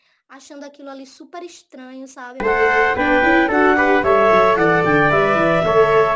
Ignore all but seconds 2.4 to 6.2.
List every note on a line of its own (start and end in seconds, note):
2.40 2.94 A3
2.40 2.96 A4
2.40 2.95 C5
2.40 2.96 F#5
2.95 3.22 B3
2.95 3.22 D4
2.95 3.48 B4
2.95 3.49 G5
3.22 3.48 C#4
3.22 3.49 E4
3.48 4.02 D4
3.48 3.76 F#4
3.48 3.75 A4
3.48 4.03 F#5
3.76 4.03 G4
3.76 4.03 B4
4.02 4.29 G3
4.02 5.10 A4
4.02 4.57 C#5
4.02 4.55 E5
4.31 4.56 F#3
4.55 4.82 E3
4.55 5.65 D5
4.55 4.82 F#5
4.84 5.11 D3
4.84 5.10 G5
5.10 5.35 G3
5.10 5.63 B4
5.10 6.16 E5
5.35 5.61 E3
5.64 6.16 A3
5.64 6.16 A4
5.64 6.16 C#5